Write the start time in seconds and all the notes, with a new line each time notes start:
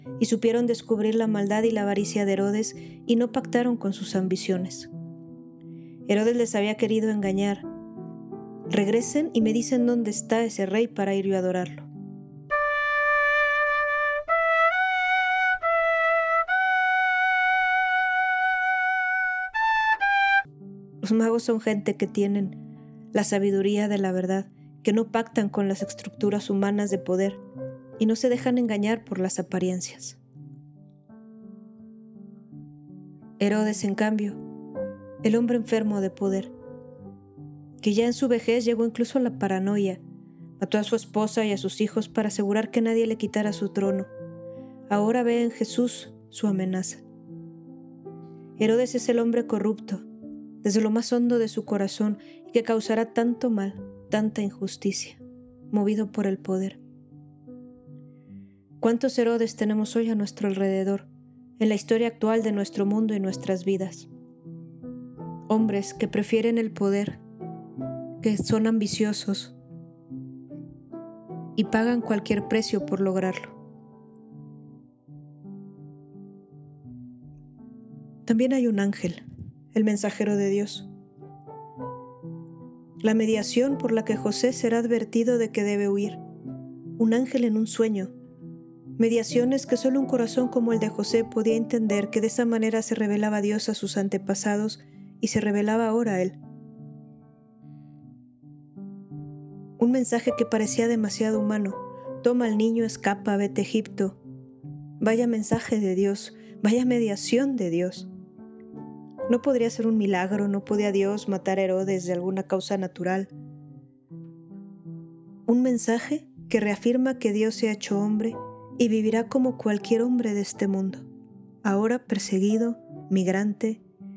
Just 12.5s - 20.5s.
12.50 D5
14.27 E5
14.70 F#5
15.61 E5
16.47 F#5
19.53 A5
19.99 G5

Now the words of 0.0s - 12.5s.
y supieron descubrir la maldad y la avaricia de Herodes y no pactaron con sus ambiciones. Herodes les había querido engañar. Regresen y me dicen dónde está ese rey para ir yo a adorarlo.